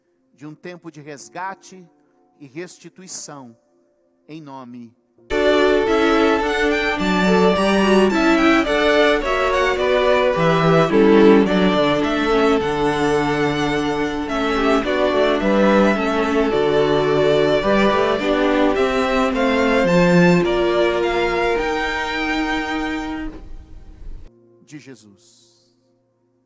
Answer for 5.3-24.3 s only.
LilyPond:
<<
  \new Staff \with { instrumentName = "violin" } { \time 4/4 \tempo 4 = 107 d''4 e''4 fis''8 g''8 a''4 | ais''4 a''8 g''8 fis''4 e''8 fis''8 | d''4 e''4 a'4 d''4 | e''4 fis''2. |
e''4 d''4 e''2 | d''1 | e''4 f''4 a''4 d''4 | f''4 g''2. | }
  \new Staff \with { instrumentName = "violin" } { \time 4/4 a'2. d''4~ | d''4 e''4 d''4 cis''4 | b'2 e'4 a'4~ | a'1~ |
a'8 g'8 fis'4 b'4 a'4~ | a'2 b'4 g'4~ | g'4 c''2 ais'4~ | ais'1 | }
  \new Staff \with { instrumentName = "viola" } { \time 4/4 fis'4 e'4 d'4. a'8 | g'8 fis'8 e'4 a'4 fis'4~ | fis'4 g'4 cis'4 d'4~ | d'8 cis'8 d'2. |
cis'4 d'2 cis'4 | fis'2 g'4 d'4 | c'2 f'2~ | f'4 dis'2. | }
  \new Staff \with { instrumentName = "cello" } { \time 4/4 d'4 cis'4 d'4 fis4 | g4 cis'4 d'4 ais4 | b4 e4 g4 fis8 d8 | a4 d2. |
a4 b8 a8 g4 a4 | d2 g8 a8 b4 | c'4 a4 f4 ais4~ | ais4 dis'2. | }
>>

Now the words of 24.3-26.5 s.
de Jesus.